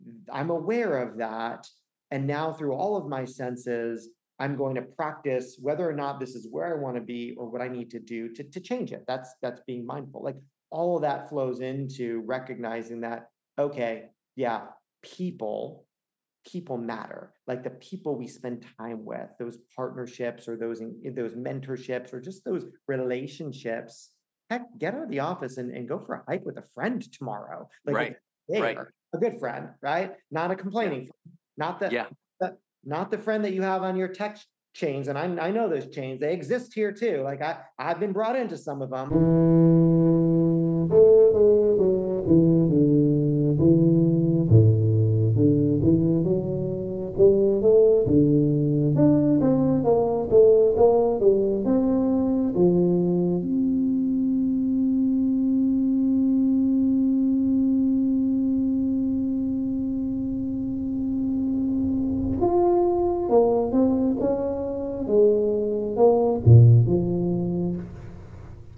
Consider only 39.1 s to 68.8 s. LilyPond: \new Staff \with { instrumentName = "tuba" } { \time 4/4 \tempo 4 = 67 e2 a8 gis8 fis8 e8 | d4 e4 a,4 d8 e8 | fis4 g8 a8 d4 d'8 c'8 | ais8 a8 ais8 g8 c'4 f4 |
c'1~ | c'1~ | c'2 f'4 ais8 c'8 | cis'4 gis4 ais8 ais,8 f4 | }